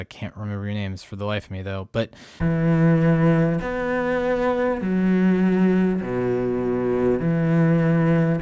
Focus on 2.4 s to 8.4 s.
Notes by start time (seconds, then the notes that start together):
2.40 E3
3.61 B3
4.81 F#3
6.01 B2
7.19 E3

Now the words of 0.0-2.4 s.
I can't remember your names for the life of me though. But